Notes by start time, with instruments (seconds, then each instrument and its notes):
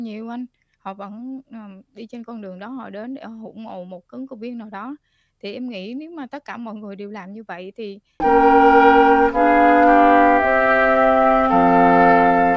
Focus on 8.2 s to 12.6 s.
8.20 bassoon A#3, clarinet C#4, oboe A#4, flute G5
9.32 bassoon B3, clarinet D4, oboe G#4, flute F5
9.86 oboe G4
10.39 clarinet C4, bassoon C4, flute E5
11.49 bassoon F3, oboe A4, flute F5